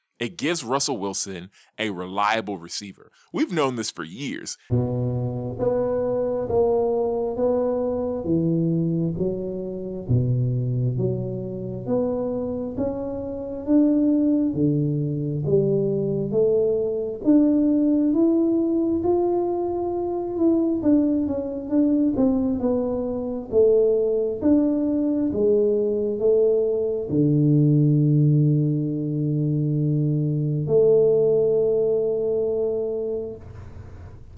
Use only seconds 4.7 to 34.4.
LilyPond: \new Staff \with { instrumentName = "tuba" } { \time 4/4 \tempo 4 = 67 b,4 b4 ais4 b4 | e4 fis4 b,4 fis4 | b4 cis'4 d'4 d4 | g4 a4 d'4 e'4 |
f'4. e'8 d'8 cis'8 d'8 c'8 | b4 a4 d'4 gis4 | a4 d2.~ | d4 a2. | }